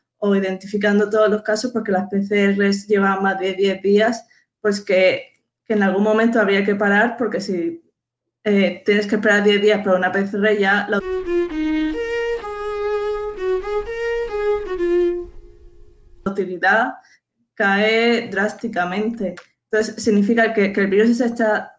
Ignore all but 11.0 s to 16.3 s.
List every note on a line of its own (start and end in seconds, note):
11.00 11.23 F#4
11.25 11.49 F4
11.50 11.94 D#4
11.94 12.40 A#4
12.41 13.35 G#4
13.37 13.61 F#4
13.62 13.85 G#4
13.86 14.28 A#4
14.28 14.63 G#4
14.66 14.77 F#4
14.78 15.24 F4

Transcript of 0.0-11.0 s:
o identificando todos los casos, porque las PCRs llevan más de 10 días, pues que que en algún momento habría que parar porque si eh, tienes que esperar 10 días para una PCR ya la